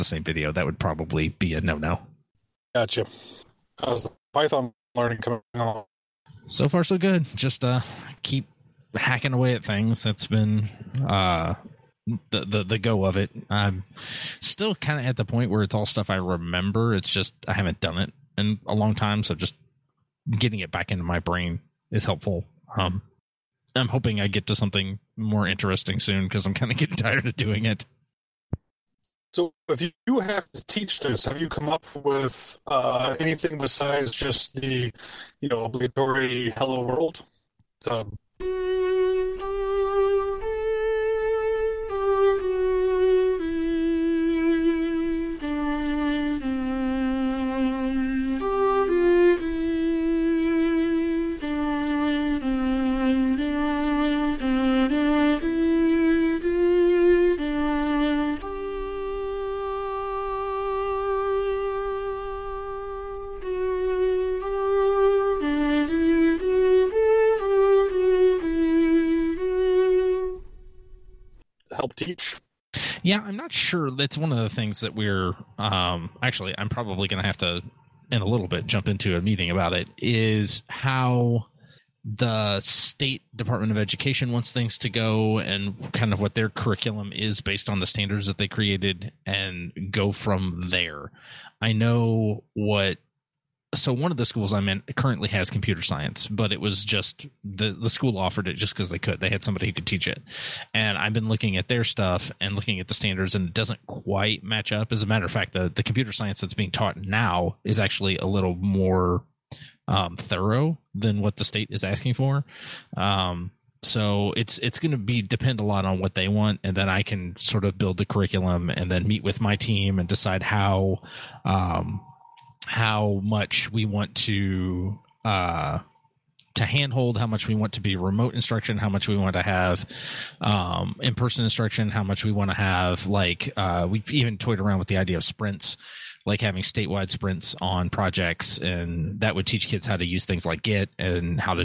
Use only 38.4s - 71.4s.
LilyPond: \new Staff \with { instrumentName = "viola" } { \time 4/4 \tempo 4 = 60 fis'4 g'4 a'4. g'8 | fis'4 e'2 d'4 | c'2 g'8 f'8 e'4~ | e'4 d'4 c'4 d'4 |
c'8 d'8 e'4 f'4 d'4 | g'1~ | g'4 fis'4 g'4 d'8 e'8 | fis'8 a'8 g'8 fis'8 e'4 fis'4 | }